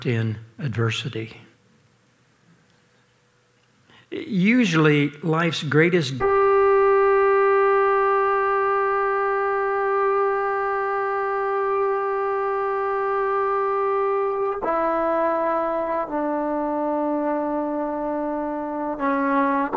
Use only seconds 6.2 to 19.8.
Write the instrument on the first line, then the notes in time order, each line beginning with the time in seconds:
trombone
6.20 G4
14.63 E4
16.08 D4
18.98 C#4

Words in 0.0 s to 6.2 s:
in adversity. Usually, life's greatest